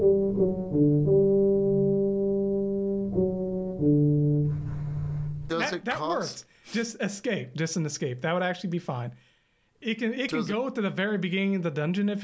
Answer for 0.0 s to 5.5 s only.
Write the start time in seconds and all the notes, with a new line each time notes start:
0.00 G3
0.38 F#3
0.71 D3
1.05 G3
3.14 F#3
3.78 D3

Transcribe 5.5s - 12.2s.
does That, it that cost- works. Just escape. Just an escape. That would actually be fine. It can it can Does it- go to the very beginning of the dungeon if